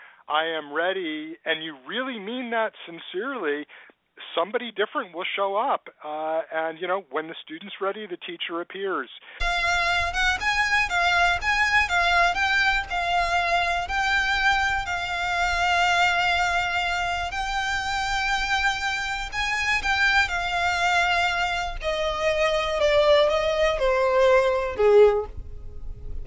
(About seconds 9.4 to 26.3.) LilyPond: \new Staff \with { instrumentName = "violin" } { \time 4/4 \tempo 4 = 121 f''4. fis''8 gis''4 f''4 | gis''4 f''4 g''4 f''4~ | f''4 g''2 f''4~ | f''1 |
g''1 | gis''4 g''4 f''2~ | f''4 dis''2 d''4 | dis''4 c''2 gis'4 | }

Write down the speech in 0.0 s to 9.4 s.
I am ready, and you really mean that sincerely, somebody different will show up. Uh, and, you know, when the student's ready, the teacher appears.